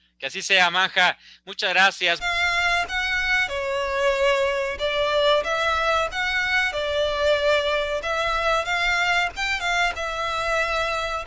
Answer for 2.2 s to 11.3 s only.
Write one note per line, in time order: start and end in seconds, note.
2.20 2.85 F5
2.88 3.48 F#5
3.48 4.77 C#5
4.78 5.43 D5
5.43 6.08 E5
6.11 6.72 F#5
6.72 8.01 D5
8.02 8.65 E5
8.65 9.29 F5
9.36 9.60 G5
9.60 9.92 F5
9.95 11.24 E5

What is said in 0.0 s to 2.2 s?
Así sea, Manja. Muchas gracias.